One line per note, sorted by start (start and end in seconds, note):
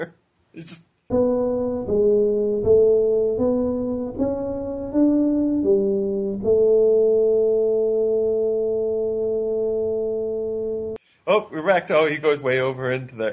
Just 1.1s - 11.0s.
1.10 1.86 B3
1.87 2.63 G#3
2.63 3.38 A3
3.38 4.14 B3
4.18 4.92 C#4
4.92 5.63 D4
5.63 6.39 G3
6.43 10.96 A3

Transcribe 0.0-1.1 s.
it's just,